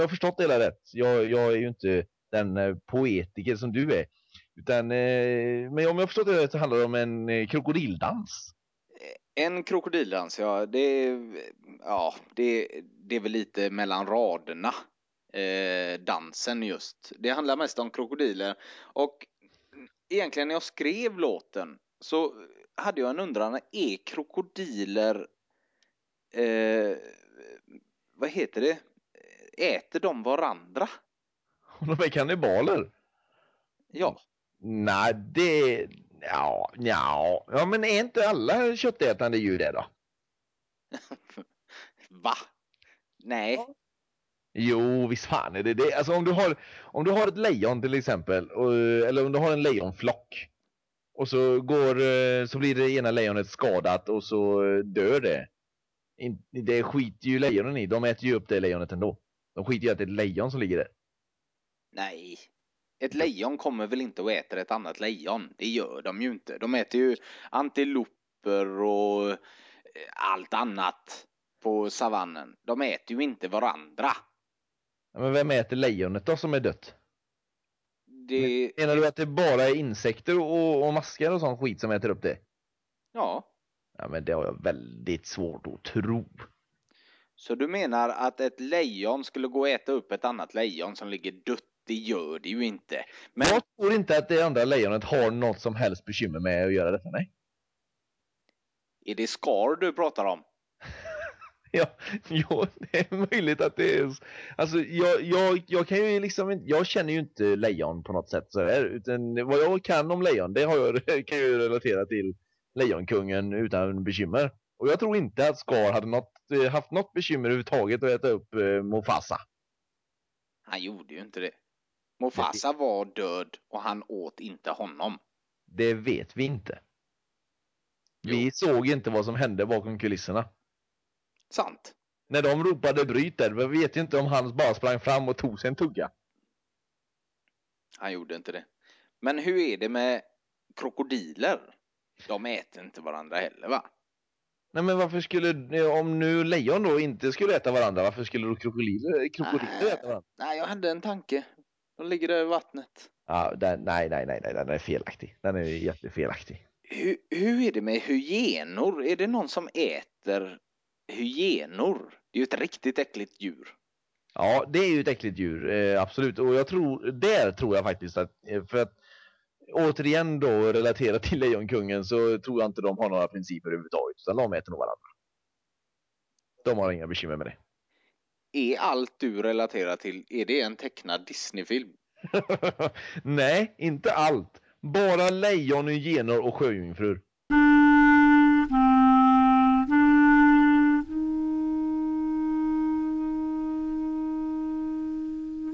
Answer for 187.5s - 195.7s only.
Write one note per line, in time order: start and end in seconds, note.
187.50 188.67 D4
188.69 189.87 C4
189.87 191.03 D4
191.03 195.74 D#4